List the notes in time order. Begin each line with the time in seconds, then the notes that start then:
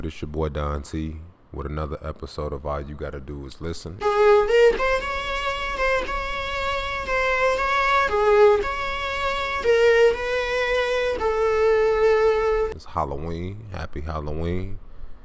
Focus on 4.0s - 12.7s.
4.01 G#4
4.48 A#4
4.78 C5
5.01 C#5
5.77 C5
6.07 C#5
7.06 C5
7.57 C#5
8.08 G#4
8.62 C#5
9.63 A#4
10.14 B4
11.19 A4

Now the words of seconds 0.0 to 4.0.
This your boy Don T with another episode of All You Gotta Do Is Listen.